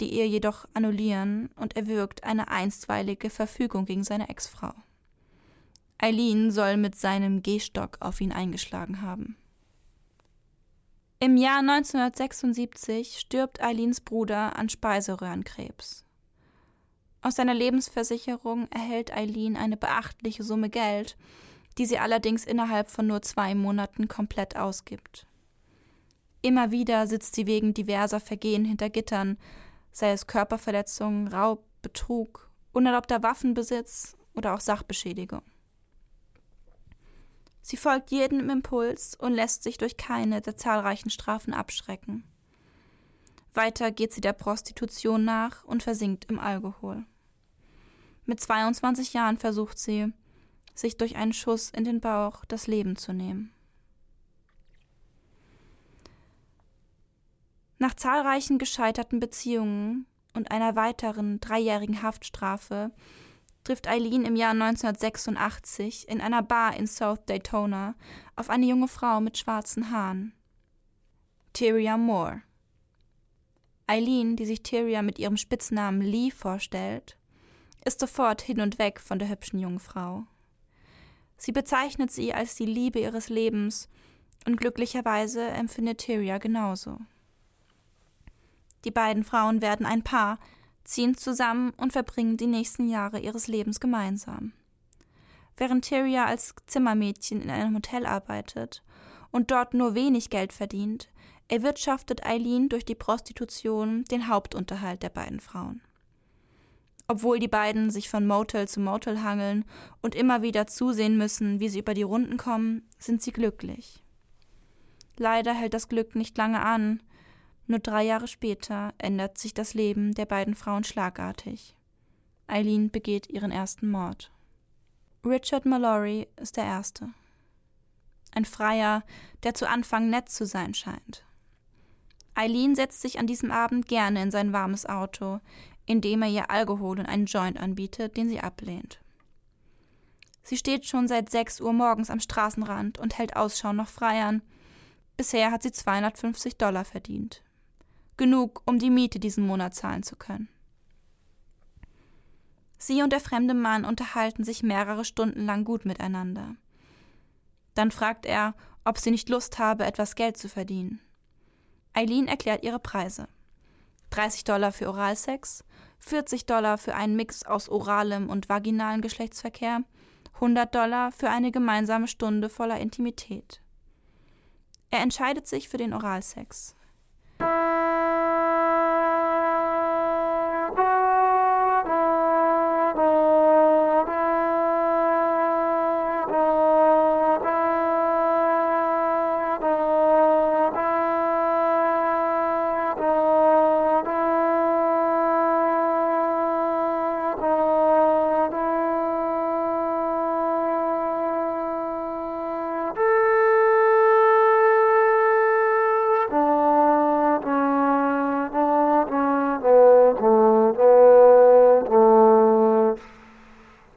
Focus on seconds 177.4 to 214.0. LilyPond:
\new Staff \with { instrumentName = "trombone" } { \time 4/4 \tempo 4 = 54 e'2. fis'4 | e'4 dis'4 e'2 | dis'4 e'2 dis'4 | e'2 dis'4 e'4~ |
e'2 dis'4 e'4~ | e'2. a'4~ | a'2 d'4 cis'4 | d'8 cis'8 b8 a8 b4 a4 | }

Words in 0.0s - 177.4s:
die Ehe jedoch annullieren und erwirkt eine einstweilige Verfügung gegen seine Ex-Frau. Eileen soll mit seinem Gehstock auf ihn eingeschlagen haben. Im Jahr 1976 stirbt Eileens Bruder an Speiseröhrenkrebs. Aus seiner Lebensversicherung erhält Eileen eine beachtliche Summe Geld, die sie allerdings innerhalb von nur zwei Monaten komplett ausgibt. Immer wieder sitzt sie wegen diverser Vergehen hinter Gittern, sei es Körperverletzung, Raub, Betrug, unerlaubter Waffenbesitz oder auch Sachbeschädigung. Sie folgt jedem Impuls und lässt sich durch keine der zahlreichen Strafen abschrecken. Weiter geht sie der Prostitution nach und versinkt im Alkohol. Mit 22 Jahren versucht sie, sich durch einen Schuss in den Bauch das Leben zu nehmen. Nach zahlreichen gescheiterten Beziehungen und einer weiteren dreijährigen Haftstrafe trifft Eileen im Jahr 1986 in einer Bar in South Daytona auf eine junge Frau mit schwarzen Haaren. Tyria Moore. Eileen, die sich Tyria mit ihrem Spitznamen Lee vorstellt, ist sofort hin und weg von der hübschen jungen Frau. Sie bezeichnet sie als die Liebe ihres Lebens und glücklicherweise empfindet Tyria genauso. Die beiden Frauen werden ein Paar, ziehen zusammen und verbringen die nächsten Jahre ihres Lebens gemeinsam. Während Tyria als Zimmermädchen in einem Hotel arbeitet und dort nur wenig Geld verdient, erwirtschaftet Eileen durch die Prostitution den Hauptunterhalt der beiden Frauen. Obwohl die beiden sich von Motel zu Motel hangeln und immer wieder zusehen müssen, wie sie über die Runden kommen, sind sie glücklich. Leider hält das Glück nicht lange an. Nur drei Jahre später ändert sich das Leben der beiden Frauen schlagartig. Eileen begeht ihren ersten Mord. Richard Mallory ist der Erste. Ein Freier, der zu Anfang nett zu sein scheint. Eileen setzt sich an diesem Abend gerne in sein warmes Auto, indem er ihr Alkohol und einen Joint anbietet, den sie ablehnt. Sie steht schon seit 6 Uhr morgens am Straßenrand und hält Ausschau nach Freiern. Bisher hat sie 250 Dollar verdient. Genug, um die Miete diesen Monat zahlen zu können. Sie und der fremde Mann unterhalten sich mehrere Stunden lang gut miteinander. Dann fragt er, ob sie nicht Lust habe, etwas Geld zu verdienen. Eileen erklärt ihre Preise. 30 Dollar für Oralsex, 40 Dollar für einen Mix aus oralem und vaginalen Geschlechtsverkehr, 100 Dollar für eine gemeinsame Stunde voller Intimität. Er entscheidet sich für den Oralsex.